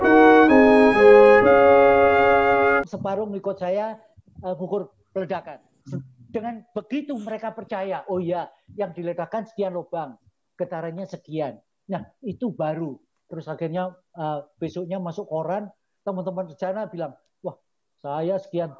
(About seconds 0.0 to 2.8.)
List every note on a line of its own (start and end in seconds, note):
0.00 0.48 D#4
0.00 0.47 F#4
0.00 0.47 A#4
0.00 0.48 F#5
0.47 0.93 C4
0.47 0.94 D#4
0.47 0.94 G#4
0.47 1.43 G#5
0.93 1.40 G#3
0.93 2.83 G#4
0.93 1.41 C5
1.41 2.83 C#4
1.41 2.83 C#5
1.41 2.83 F5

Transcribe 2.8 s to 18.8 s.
separuh ngikut saya uh, ngukur peledakan. Dengan begitu mereka percaya, oh ya, yang diledakkan sekian lubang, getarannya sekian. Nah, itu baru. Terus akhirnya uh, besoknya masuk koran, teman-teman rencana bilang, wah, Saya sekian